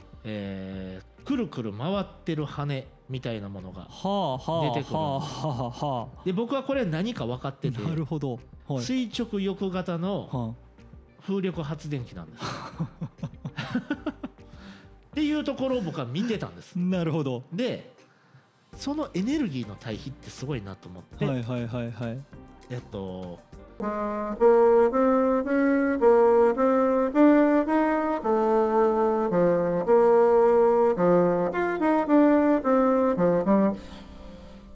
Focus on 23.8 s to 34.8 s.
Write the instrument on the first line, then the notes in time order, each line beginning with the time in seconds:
bassoon
23.80 G#3
24.39 A#3
24.91 C4
25.44 C#4
26.00 A#3
26.55 C4
27.13 D4
27.66 D#4
28.23 A3
29.30 F3
29.85 A#3
30.96 F3
31.52 F4
31.79 D#4
32.06 D4
32.63 C4
33.16 F3
33.45 G3